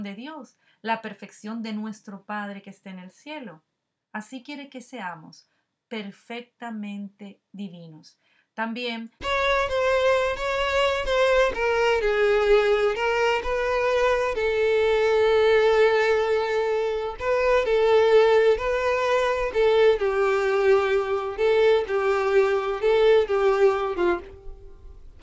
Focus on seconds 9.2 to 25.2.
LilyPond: \new Staff \with { instrumentName = "violin" } { \time 4/4 \tempo 4 = 128 cis''4 c''4. cis''4. | c''4 ais'4 gis'2 | ais'4 b'2 a'4~ | a'1~ |
a'4 b'4 a'2 | b'2 a'4 g'4~ | g'2 a'4 g'4~ | g'4 a'4 g'4. f'8 | }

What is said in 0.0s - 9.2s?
de Dios, la perfección de nuestro Padre que está en el cielo. Así quiere que seamos perfectamente divinos. También